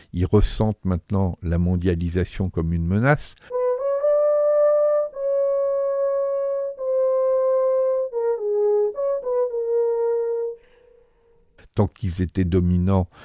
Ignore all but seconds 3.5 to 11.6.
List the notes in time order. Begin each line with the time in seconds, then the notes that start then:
3.50 B4
3.78 C#5
4.00 D5
5.12 C#5
6.77 C5
8.12 A#4
8.37 G#4
8.94 C#5
9.22 B4
9.50 A#4